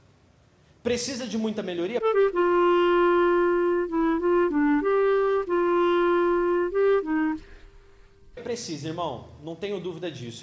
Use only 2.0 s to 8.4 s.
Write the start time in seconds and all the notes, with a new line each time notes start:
2.00 A4
2.13 G4
2.32 F4
3.88 E4
4.19 F4
4.50 D4
4.82 G4
5.47 F4
6.71 G4
7.02 D#4